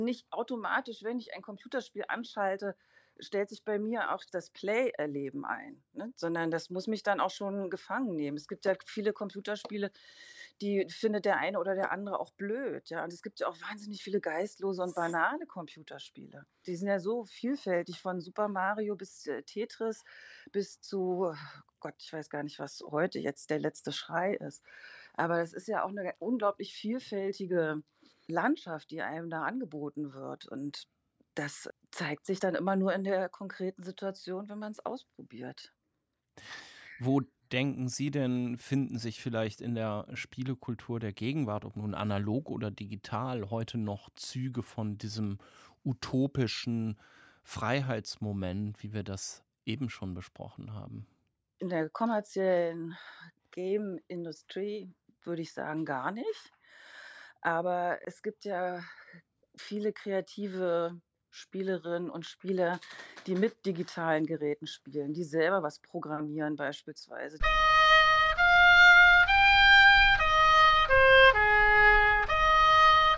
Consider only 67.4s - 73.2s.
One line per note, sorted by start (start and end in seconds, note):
67.42 68.35 D#5
68.37 69.27 F5
69.27 70.18 G5
70.18 70.88 D#5
70.88 71.33 C5
71.33 72.26 G#4
72.28 73.17 D#5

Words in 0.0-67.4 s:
nicht automatisch, wenn ich ein Computerspiel anschalte, stellt sich bei mir auch das Play-Erleben ein, ne? sondern das muss mich dann auch schon gefangen nehmen. Es gibt ja viele Computerspiele, die findet der eine oder der andere auch blöd. Ja? Und es gibt ja auch wahnsinnig viele geistlose und banale Computerspiele. Die sind ja so vielfältig, von Super Mario bis äh, Tetris bis zu, Gott, ich weiß gar nicht, was heute jetzt der letzte Schrei ist. Aber das ist ja auch eine unglaublich vielfältige Landschaft, die einem da angeboten wird. Und das zeigt sich dann immer nur in der konkreten Situation, wenn man es ausprobiert. Wo denken Sie denn, finden sich vielleicht in der Spielekultur der Gegenwart, ob nun analog oder digital, heute noch Züge von diesem utopischen Freiheitsmoment, wie wir das eben schon besprochen haben? In der kommerziellen Game-Industrie würde ich sagen gar nicht. Aber es gibt ja viele kreative Spielerinnen und Spieler, die mit digitalen Geräten spielen, die selber was programmieren beispielsweise,